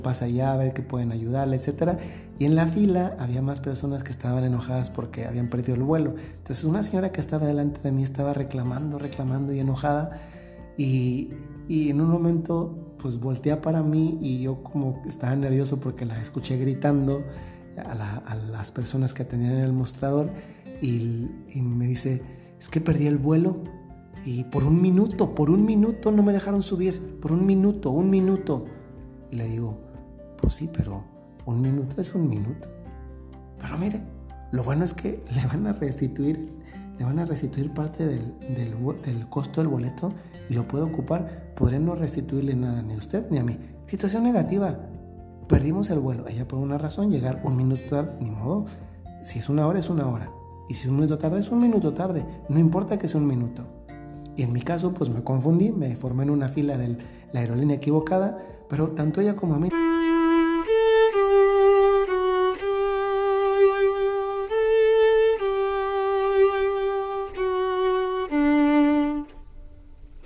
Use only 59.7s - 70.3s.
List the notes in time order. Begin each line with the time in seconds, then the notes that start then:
59.70 E4
60.66 A4
61.12 G4
62.07 F#4
62.60 G4
64.48 A4
65.39 G4
67.36 F#4
68.28 D4